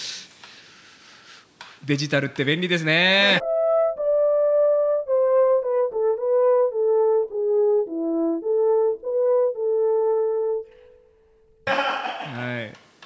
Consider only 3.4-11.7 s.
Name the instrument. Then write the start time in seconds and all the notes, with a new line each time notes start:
horn
3.40 E5
3.97 D5
5.06 C5
5.63 B4
5.92 A4
6.17 B4
6.71 A4
7.30 G#4
7.86 E4
8.42 A4
9.03 B4
9.54 A4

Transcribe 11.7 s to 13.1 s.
は